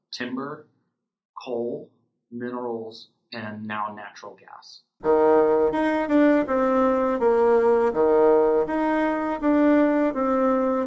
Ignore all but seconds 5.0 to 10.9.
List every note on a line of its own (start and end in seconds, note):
5.03 5.72 D#3
5.72 6.08 D#4
6.08 6.45 D4
6.47 7.20 C4
7.20 7.93 A#3
7.93 8.66 D#3
8.66 9.39 D#4
9.41 10.14 D4
10.14 10.86 C4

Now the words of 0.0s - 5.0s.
timber, coal, minerals, and now natural gas.